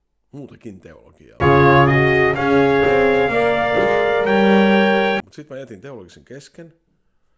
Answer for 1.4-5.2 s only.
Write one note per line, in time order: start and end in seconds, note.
1.40 2.35 C#3
1.40 1.87 F4
1.40 2.36 G#4
1.40 1.86 C#5
1.86 2.34 F#4
1.86 2.34 D#5
2.35 2.83 C#4
2.35 3.32 G#4
2.35 3.31 C#5
2.35 4.25 F5
2.85 3.28 C4
3.28 3.76 A#3
3.28 5.20 A#4
3.28 4.26 D5
3.77 4.25 G#3
4.25 5.20 G3
4.25 5.20 C#5
4.25 5.20 G5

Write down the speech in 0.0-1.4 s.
muutakin teologiaa.